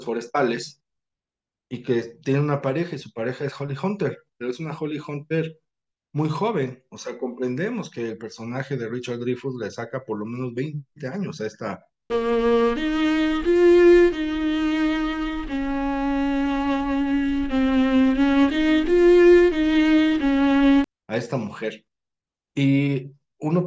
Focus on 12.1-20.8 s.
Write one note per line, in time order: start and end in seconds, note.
12.10 12.76 A#3
12.76 13.43 D#4
13.44 14.12 F4
14.12 15.46 D#4
15.48 17.49 C#4
17.49 18.16 C4
18.16 18.50 C#4
18.50 18.84 D#4
18.87 19.51 F4
19.51 20.18 D#4
20.19 20.84 C#4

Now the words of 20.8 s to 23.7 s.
a esta mujer. Y uno